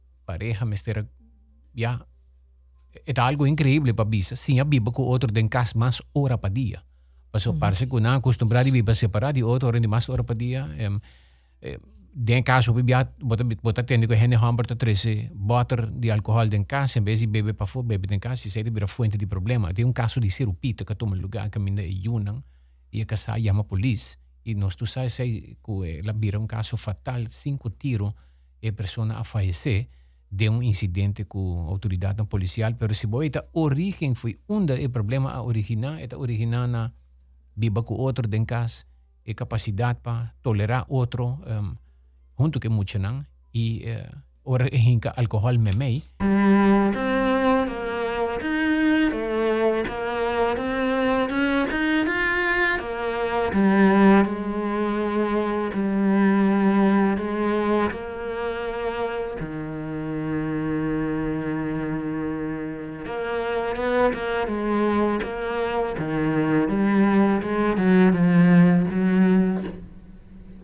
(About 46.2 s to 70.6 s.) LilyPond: \new Staff \with { instrumentName = "cello" } { \time 4/4 \tempo 4 = 82 g4 c'4 ais4 dis'4 | a4 ais4 c'4 cis'8 dis'8 | f'4 ais4 g4 gis4~ | gis4 g2 gis4 |
ais2 dis2~ | dis2. ais4 | b8 ais8 gis4 ais4 dis4 | g4 gis8 fis8 f4 fis4 | }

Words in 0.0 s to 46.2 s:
pareja mestera ja, het algo increíble para visa. Si ya vive con otro den cas más hora para día. Paso mm. parece que una acostumbrada y vive separada y otro rende más hora para día. Um, em, eh, em, den caso vi biat bota bota tende que hene hambre ta trece butter alcohol den caso en vez de bebe pa fo bebe den caso se de fuente di problema de un caso di serupita que toma lugar que minde e yunan y que sa llama polis y nos tu sabes que eh, la bira un caso fatal cinco tiro e persona a fallecer de um incidente com a autoridade policial, pero se boa a origem foi onde o problema a originar, é originar na biba com outro den cas, e capacidade para tolerar outro, um, junto que muito não, e uh, origem que álcool memei,